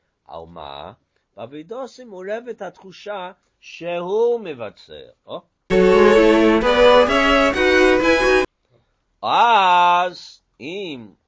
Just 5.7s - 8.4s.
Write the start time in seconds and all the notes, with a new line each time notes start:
5.70 F#3 F#4 A4 C#5
5.92 G#3
6.15 A3 E4
6.61 B3 G#4 B4 D5
7.07 C#4 C#5 E5
7.52 D#4 F#4 B4 F#5
8.00 E4 G#5
8.19 D#4 F#4